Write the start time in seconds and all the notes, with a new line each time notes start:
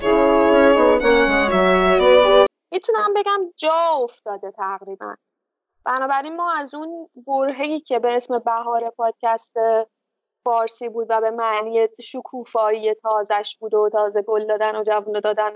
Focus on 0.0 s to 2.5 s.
0.00 C#3 E4 G#4 C#5
0.50 C#4
0.74 B3 D#4
0.99 A#3 C#4 C#5 F#5
1.27 G#3
1.47 F#3 F#4 E5
1.97 B3 B4 D5
2.24 G4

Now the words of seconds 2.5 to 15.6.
می‌تونم بگم جا افتاده تقریبا. بنابراین ما از اون برههی که به اسم بهار پادکست فارسی بود و به معنی شکوفایی تازش بود و تازه گل دادن و جوون دادن